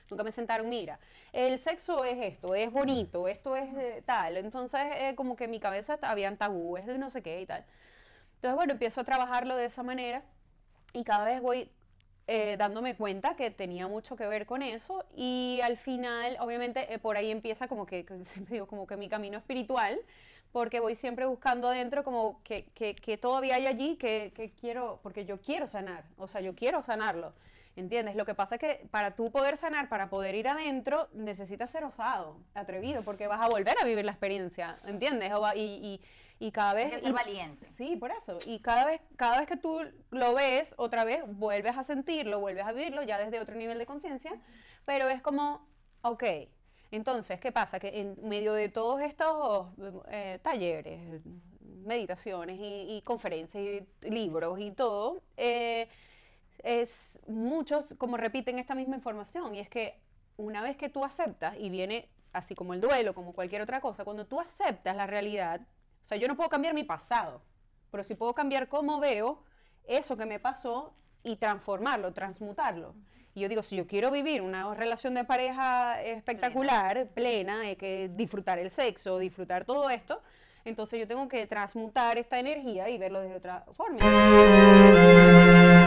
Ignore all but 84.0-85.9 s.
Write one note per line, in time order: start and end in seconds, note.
84.00 84.46 G#3
84.00 85.86 G#4
84.00 85.86 C5
84.00 84.93 D#5
84.46 84.93 G3
84.93 85.86 F3
84.93 85.86 F5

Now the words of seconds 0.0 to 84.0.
nunca me sentaron, mira, el sexo es esto, es bonito, esto es eh, tal. Entonces, eh, como que en mi cabeza habían tabúes de no sé qué y tal. Entonces, bueno, empiezo a trabajarlo de esa manera y cada vez voy eh, dándome cuenta que tenía mucho que ver con eso y al final, obviamente, eh, por ahí empieza como que, siempre digo, como que mi camino espiritual, porque voy siempre buscando adentro como que, que, que todavía hay allí que, que quiero, porque yo quiero sanar, o sea, yo quiero sanarlo. ¿Entiendes? Lo que pasa es que para tú poder sanar, para poder ir adentro, necesitas ser osado, atrevido, porque vas a volver a vivir la experiencia, ¿entiendes? O va- y, y, y cada vez... Tienes que ser y- valiente. Sí, por eso. Y cada vez, cada vez que tú lo ves, otra vez vuelves a sentirlo, vuelves a vivirlo, ya desde otro nivel de conciencia, pero es como, ok, entonces, ¿qué pasa? Que en medio de todos estos eh, talleres, meditaciones y, y conferencias y libros y todo, eh, es muchos como repiten esta misma información y es que una vez que tú aceptas y viene así como el duelo, como cualquier otra cosa, cuando tú aceptas la realidad, o sea, yo no puedo cambiar mi pasado, pero sí puedo cambiar cómo veo eso que me pasó y transformarlo, transmutarlo. Y yo digo, si yo quiero vivir una relación de pareja espectacular, plena, hay que disfrutar el sexo, disfrutar todo esto, entonces yo tengo que transmutar esta energía y verlo de otra forma.